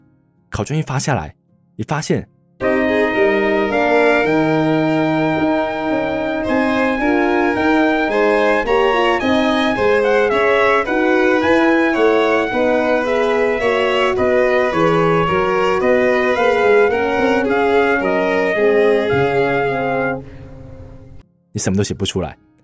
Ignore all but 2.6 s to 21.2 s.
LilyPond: <<
  \new Staff \with { instrumentName = "trumpet" } { \time 4/4 \tempo 4 = 109 dis''2 f''4 g''4~ | g''2. gis''4~ | gis''4 g''4 gis''4 ais''4 | gis''4. fis''8 e''4 fis''4 |
gis''4 fis''2 e''4~ | e''4 dis''4 cis''2 | dis''4 f''4 fis''4 f''4 | dis''2 f''2 | }
  \new Staff \with { instrumentName = "violin" } { \time 4/4 g'8 gis'8 ais'2.~ | ais'2. c''4 | ais'2 c''4 cis''4 | dis''4 c''4 cis''4 b'4~ |
b'4 cis''4 b'2 | cis''4 b'2 ais'4 | b'2 ais'4 gis'4 | ais'4 gis'2. | }
  \new Staff \with { instrumentName = "horn" } { \time 4/4 dis'2 d'4 dis'4~ | dis'1 | f'4 dis'2 g'8 f'8 | dis'4 gis'2 fis'4 |
e'2 dis'4 gis'4 | fis'2 gis'4 fis'4~ | fis'4 gis'4 cis'2~ | cis'4 c'4 cis'4 c'4 | }
  \new Staff \with { instrumentName = "tuba" } { \time 4/4 c'4 g4 ais4 dis4~ | dis4 dis'4 cis'4 c'4 | d'4 dis'4 gis4 ais4 | c'4 gis4 cis'4 dis'4 |
e'4 a4 b2 | ais4 b4 e4 fis4 | b4 ais8 gis8 ais8 c'8 cis'4 | fis4 gis4 cis2 | }
>>